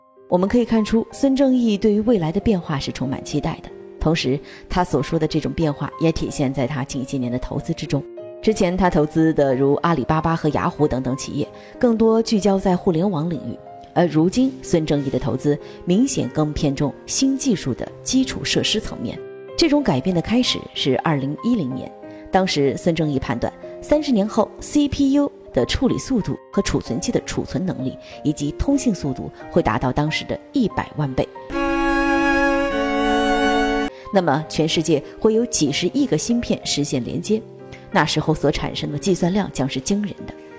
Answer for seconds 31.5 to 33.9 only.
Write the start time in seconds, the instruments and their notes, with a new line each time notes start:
31.50 cello C#4, viola E4, violin C#5 G#5
32.71 cello A3, viola C#4, violin F#5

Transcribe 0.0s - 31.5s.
我们可以看出，孙正义对于未来的变化是充满期待的，同时他所说的这种变化也体现在他近些年的投资之中。之前他投资的如阿里巴巴和雅虎等等企业，更多聚焦在互联网领域，而如今孙正义的投资明显更偏重新技术的基础设施层面。这种改变的开始是二零一零年，当时孙正义判断，三十年后 CPU 的处理速度和储存器的储存能力以及通信速度会达到当时的一百万倍，